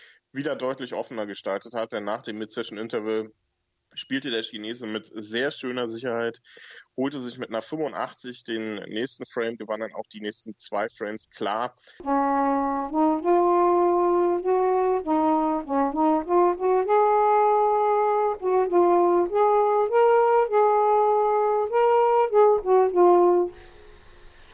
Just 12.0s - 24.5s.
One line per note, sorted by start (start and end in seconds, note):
12.00 12.90 C#4
12.90 13.20 D#4
13.20 14.40 F4
14.40 15.01 F#4
15.02 15.62 D#4
15.64 15.93 C#4
15.93 16.23 D#4
16.24 16.55 F4
16.57 16.84 F#4
16.84 18.36 G#4
18.39 18.67 F#4
18.67 19.28 F4
19.29 19.88 G#4
19.88 20.48 A#4
20.48 21.69 G#4
21.69 22.29 A#4
22.29 22.60 G#4
22.62 22.91 F#4
22.91 23.52 F4